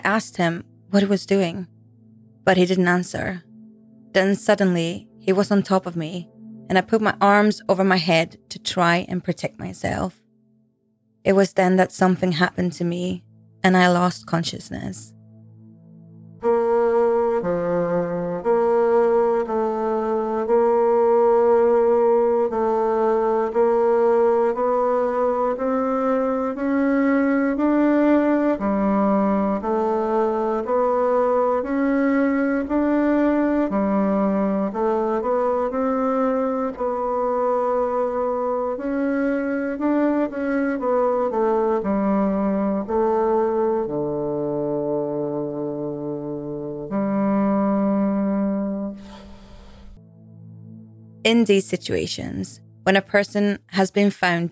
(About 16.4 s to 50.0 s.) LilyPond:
\new Staff \with { instrumentName = "bassoon" } { \time 4/4 \tempo 4 = 59 ais4 f4 ais4 a4 | ais2 a4 ais4 | b4 c'4 cis'4 d'4 | g4 a4 b4 cis'4 |
d'4 g4 a8 b8 c'4 | b2 cis'4 d'8 cis'8 | b8 a8 g4 a4 d4~ | d2 g2 | }